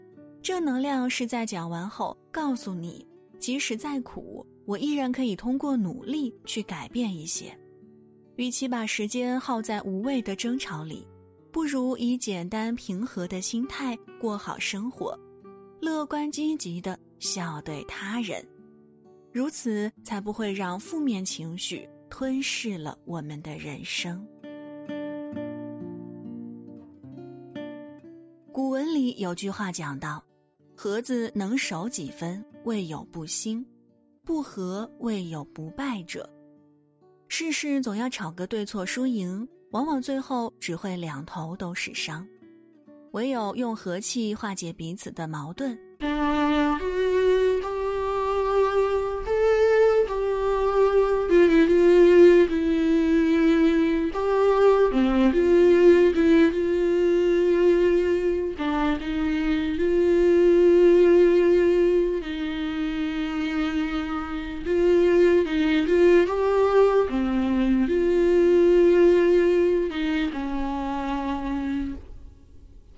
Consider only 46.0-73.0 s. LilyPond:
\new Staff \with { instrumentName = "viola" } { \time 4/4 \tempo 4 = 74 d'4 fis'4 g'2 | a'4 g'4. f'16 e'16 f'4 | e'2 g'4 c'8 f'8~ | f'8 e'8 f'2~ f'8 d'8 |
dis'4 f'2. | dis'2. f'4 | dis'8 f'8 g'4 c'4 f'4~ | f'4. dis'8 cis'2 | }